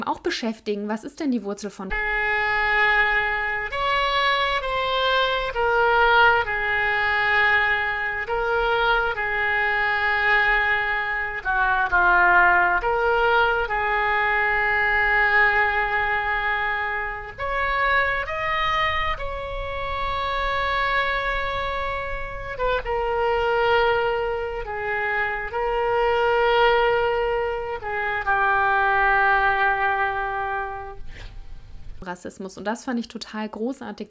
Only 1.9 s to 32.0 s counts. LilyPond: \new Staff \with { instrumentName = "oboe" } { \time 4/4 \tempo 4 = 66 gis'2 cis''4 c''4 | ais'4 gis'2 ais'4 | gis'2~ gis'8 fis'8 f'4 | ais'4 gis'2.~ |
gis'4 cis''4 dis''4 cis''4~ | cis''2~ cis''8. b'16 ais'4~ | ais'4 gis'4 ais'2~ | ais'8 gis'8 g'2. | }